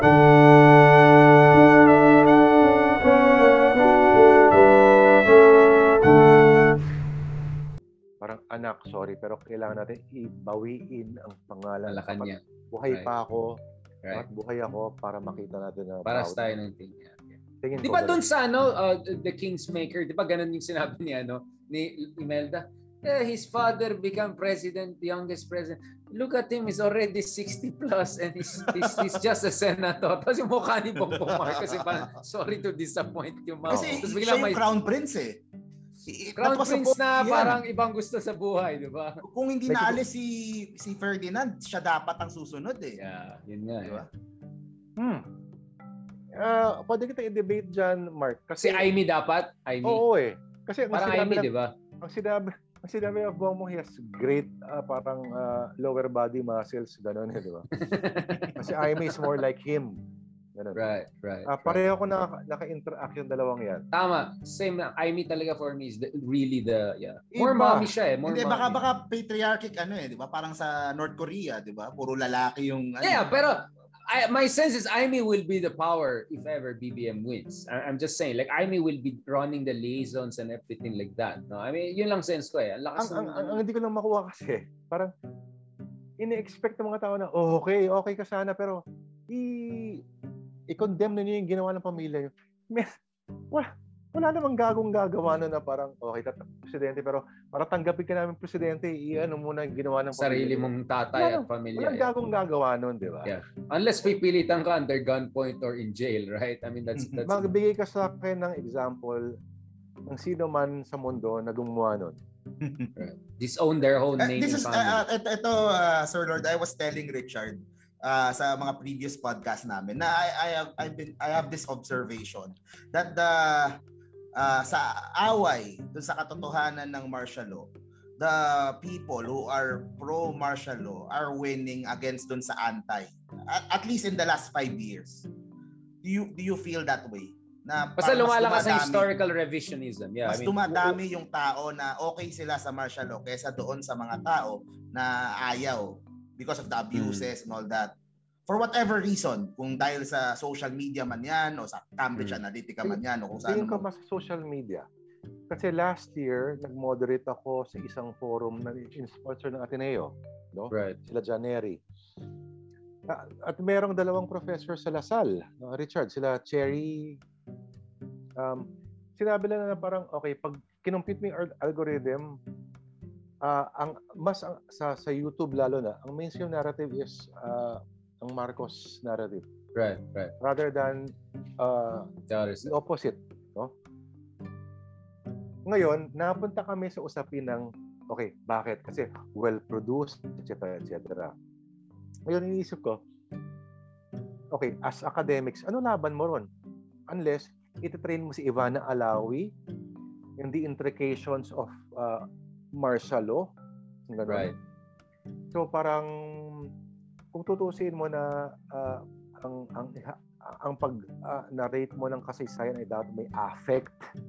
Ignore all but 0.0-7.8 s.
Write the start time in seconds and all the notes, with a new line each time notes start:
0.00 D3 D4 A4 F#5
1.53 D4
1.87 E5
2.26 F#5
2.62 C#4
3.00 B3 C#4 C#5
3.38 A#3
3.73 B3 D4
3.80 F#4
4.14 A3
4.50 G3 B4 E5
5.24 A3 C#4 A4
6.02 D3 A3 F#5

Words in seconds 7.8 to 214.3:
parang anak, sorry, pero kailangan natin ibawiin ang pangalan. Malacanang. Buhay Right. pa ako, Right. at buhay ako para makita natin na Para sa tayo ng thing. Yeah. yeah. Tingin Di ba doon sa ano, uh, The Kingsmaker, di ba ganun yung sinabi ni ano, ni Imelda? Yeah, his father become president, the youngest president. Look at him, he's already 60 plus and he's, he's, he's just a senator. Tapos yung mukha ni Bongbong Marcos, kasi parang, sorry to disappoint yung mouth. Kasi Tapos siya yung may crown prince eh. Crown was prince na yan. parang ibang gusto sa buhay, di ba? kung hindi Like, naalis si si Ferdinand, siya dapat ang susunod eh. Yeah, yun nga. Di ba? eh. Hmm. Ah, pwede kita i-debate dyan, Mark. Si Kasi, Amy dapat, Amy. Oo eh. Kasi ang parang Amy, di ba? ang sinabi, ang sinabi ng Bongbong, he has great ah, parang ah, lower body muscles, gano'n eh, di ba? Kasi Amy is more like him. Ganun. Right, right. Ah, right. pareho ko na naka-interact yung dalawang yan. Tama. Same na. Amy talaga for me is the, really the, yeah. Iba. More mommy siya eh. More Hindi, mommy. baka baka patriarchic ano eh, di ba? Parang sa North Korea, di ba? Puro lalaki yung ano. Yeah, pero I, my sense is Amy will be the power if ever BBM wins. I, I'm just saying, like Amy will be running the liaisons and everything like that. No, I mean, yun lang sense ko eh. Ang Ang, lakas ang, ng, ang, ang hindi ko lang makuha kasi, parang ini-expect ng mga tao na, oh, okay, okay ka sana, pero i- i-condemn na niyo yung ginawa ng pamilya niyo. Wala, wala namang gagong gagawa nun na parang, okay, tat presidente, pero para tanggapin ka namin presidente, i-ano muna yung ginawa ng sarili pamilya mong tatay Wala- at pamilya. Walang yeah. gagong gagawa nun, di ba? Yeah. Unless pipilitan ka under gunpoint or in jail, right? I mean, that's, that's Magbigay ka sa akin ng example ng sino man sa mundo na gumawa nun. Disown their own Uh, name this and is family. uh, ito, ito uh, Sir Lord, I was telling Richard uh, sa mga previous podcast namin na I, I have I've been I have this observation that the uh, sa away dun sa katotohanan ng martial law the people who are pro martial law are winning against dun sa anti at, at least in the last five years do you do you feel that way na Basta lumalakas ang historical revisionism. Yeah, mas I mean, dumadami yung tao na okay sila sa martial law kaysa doon sa mga tao na ayaw because of the abuses and all that. For whatever reason, kung dahil sa social media man yan o sa Cambridge Hmm. Analytica man yan o kung saan Tingin ko mo. mas social media. Kasi last year, nag-moderate ako sa isang forum na in-sponsor ng Ateneo. No? right. Sila Janeri. Ah, At merong dalawang professor sa Lasal. no, Richard, sila Cherry. Um, sinabi nila na parang, okay, pag kinumpit mo yung al- algorithm, ah, ang mas ang- sa sa YouTube lalo na, ang mainstream narrative is ah, ang Marcos narrative Right, right. rather than ah, The the opposite, no? Ngayon, napunta kami sa usapin ng okay, bakit? Kasi well produced, etc. etc. Ngayon iniisip ko, okay, as academics, ano laban mo ron? Unless ititrain mo si Ivana Alawi in the intrications of uh, martial law. Ganun. Right. So parang kung tutusin mo na ah, ang ang ang pag ah, narrate mo ng kasaysayan ay dapat may affect